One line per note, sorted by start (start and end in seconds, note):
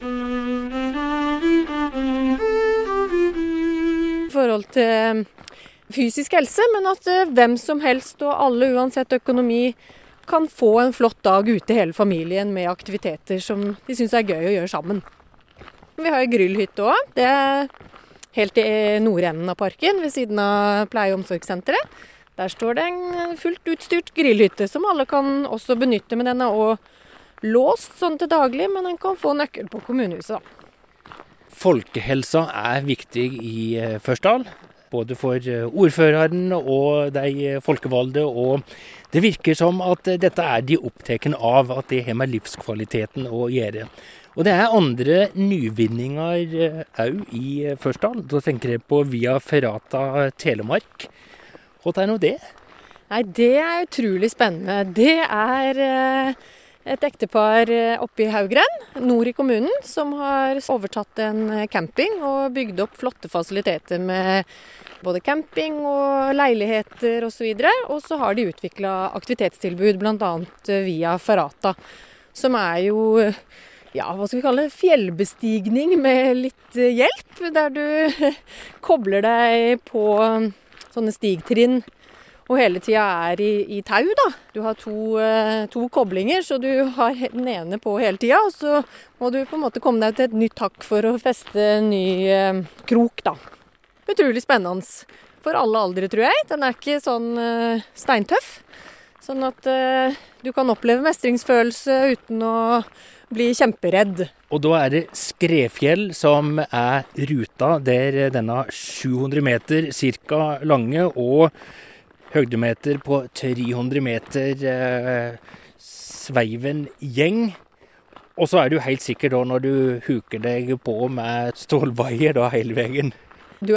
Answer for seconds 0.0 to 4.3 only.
0.01 0.71 B3
0.71 0.93 C4
0.93 1.41 D4
1.41 1.65 E4
1.68 1.91 D4
1.91 2.38 C4
2.38 2.85 A4
2.85 3.09 G4
3.09 3.33 F4
3.33 4.29 E4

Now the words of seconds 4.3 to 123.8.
forhold til eh, fysisk helse, men at eh, hvem som helst og alle uansett økonomi kan få en flott dag ute hele familien med aktiviteter som de syns er gøy å gjøre sammen. Vi har jo grillhytte òg. Det er helt i nordenden av parken, ved siden av pleie- og omsorgssenteret. Der står det en fullt utstyrt grillhytte som alle kan også benytte. Men den er òg låst sånn til daglig, men en kan få nøkkel på kommunehuset. da. Folkehelsa er viktig i eh, Førsdal. Både for eh, ordføreren og de folkevalgte. Og det virker som at dette er de opptatt av, at det har med livskvaliteten å gjøre. Og det er andre nyvinninger òg eh, i Førsdal. Da tenker jeg på Via Ferrata Telemark. Hva er nå det? Nei, Det er utrolig spennende. Det er et ektepar eh, oppe i Haugren, nord i kommunen, som har overtatt en eh, camping og bygd opp flotte fasiliteter med både camping og leiligheter osv. Og, så og så har de utvikla aktivitetstilbud bl.a. Eh, via Farata, som er jo ja, hva skal vi kalle det, fjellbestigning med litt hjelp. Der du kobler deg på sånne stigtrinn og hele tida er i, i, tau, da. Du har to, eh, to, koblinger, så du har den ene på hele tida. Og så må du på en måte komme deg til et nytt hakk for å feste en ny eh, krok, da. Utrolig spennende for alle aldre, tror jeg. Den er ikke sånn eh, steintøff. Sånn at uh, du kan oppleve mestringsfølelse uten å bli kjemperedd. Og da er det Skrefjell som er ruta, der denne 700 meter ca. lange og høydemeter på 300 meter eh, sveiven gjeng. Og så er du helt sikker da når du huker deg på med stålvaier da hele veien. Du